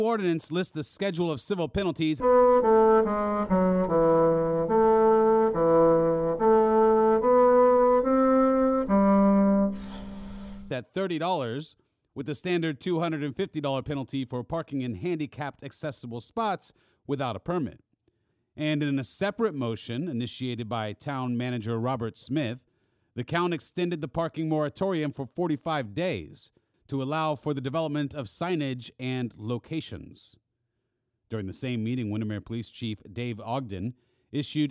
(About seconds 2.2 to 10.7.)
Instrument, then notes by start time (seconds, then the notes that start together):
bassoon
2.20 B3
2.61 A3
3.04 G#3
3.49 F#3
3.87 E3
4.67 A3
5.53 E3
6.38 A3
7.20 B3
8.02 C4
8.87 G3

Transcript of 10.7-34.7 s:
at $30, with the standard $250 penalty for parking in handicapped accessible spots without a permit. And in a separate motion initiated by town manager Robert Smith, the count extended the parking moratorium for 45 days to allow for the development of signage and locations. During the same meeting, Windermere Police Chief Dave Ogden issued